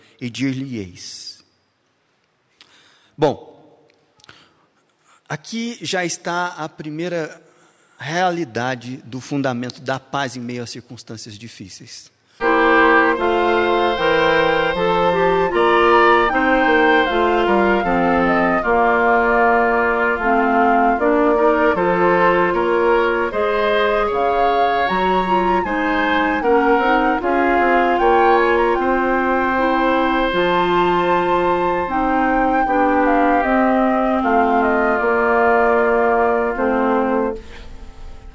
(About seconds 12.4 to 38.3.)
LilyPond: <<
  \new Staff \with { instrumentName = "flute" } { \time 4/4 \tempo 4 = 77 c''4 f''4 g''4 a''4 | ais''4 g''4 f''4. dis''8 | d''2 f''4 d''4 | c''4 cis''4 dis''4 f''4 |
ais''4 gis''4 fis''4 f''4 | g''8 gis''16 ais''16 g''2 a''4~ | a''4 g''4. f''8 dis''4 | f''8 dis''8 d''2 c''4 | }
  \new Staff \with { instrumentName = "oboe" } { \time 4/4 g'4 c''2. | d''4 c''4. ais'8 a'4 | f'2.~ f'8 ais'8 | a'4 ais'4 c''4 cis''4~ |
cis''4 c''4 ais'4 gis'4 | cis''4 c''2.~ | c''2 g'2 | f'1 | }
  \new Staff \with { instrumentName = "clarinet" } { \time 4/4 e'4 f'4 ais'4 a'8 g'8 | f'4 dis'4 f'4 c'4 | ais2 c'4 d'8 dis'8 | f'2 gis'2 |
fis'8 f'8 dis'4 cis'8 dis'8 f'4~ | f'2 e'4 f'4~ | f'4 dis'4 d'4 c'4~ | c'4 ais2 c'4 | }
  \new Staff \with { instrumentName = "bassoon" } { \time 4/4 ais4 a4 e4 f4 | ais4 c'8 ais8 a8 g8 f4 | ais2 a4 ais4 | f4 ais4 gis4 cis4 |
fis4 gis4 ais8 c'8 cis'8 c'8 | ais4 c'2 f4~ | f4 c'4 b4 c'4 | a4 ais2 a4 | }
>>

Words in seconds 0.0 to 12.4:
e dir-lhe-eis. Bom, Aqui já está a primeira realidade do fundamento da paz em meio às circunstâncias difíceis.